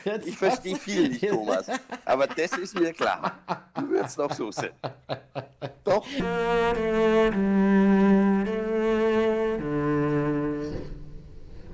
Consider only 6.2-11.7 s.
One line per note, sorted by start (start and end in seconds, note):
6.20 6.75 A#3
6.75 7.32 A3
7.32 8.45 G3
8.45 9.59 A3
9.59 10.72 D3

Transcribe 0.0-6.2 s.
Ich verstehe viel nicht, Thomas, aber das ist mir klar. Du würdest auch so senden. Doch,